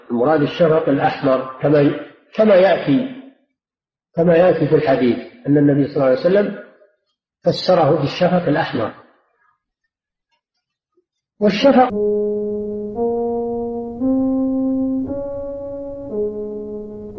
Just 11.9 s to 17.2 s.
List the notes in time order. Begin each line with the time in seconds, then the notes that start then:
11.90 G#3
12.95 A#3
13.99 C4
15.06 C#4
16.09 G#3